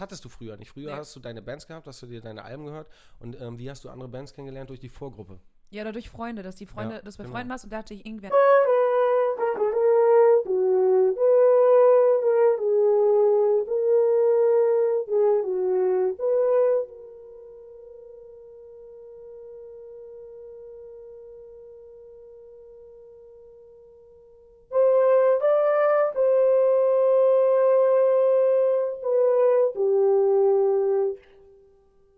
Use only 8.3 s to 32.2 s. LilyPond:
\new Staff \with { instrumentName = "horn" } { \time 4/4 \tempo 4 = 84 cis''8 b'4 ais'16 gis'16 ais'4 fis'4 | b'4. ais'8 gis'4. ais'8~ | ais'4. gis'8 fis'4 b'4 | ais'1~ |
ais'1~ | ais'2. c''4 | d''4 c''2.~ | c''4 b'4 g'2 | }